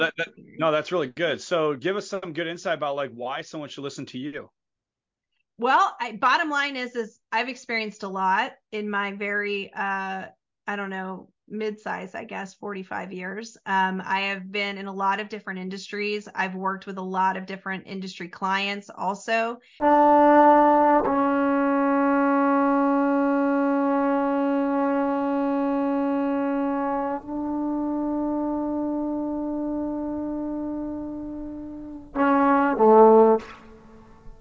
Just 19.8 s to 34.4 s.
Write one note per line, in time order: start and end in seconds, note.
19.80 21.04 D4
21.05 27.21 C#4
27.21 32.15 D4
32.15 32.76 C#4
32.76 33.38 A3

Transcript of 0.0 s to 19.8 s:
That, that, no, that's really good. So give us some good insight about like why someone should listen to you. Well, I, bottom line is, is I've experienced a lot in my very, uh, I don't know, mid-size, I guess, 45 years. Um, I have been in a lot of different industries. I've worked with a lot of different industry clients also.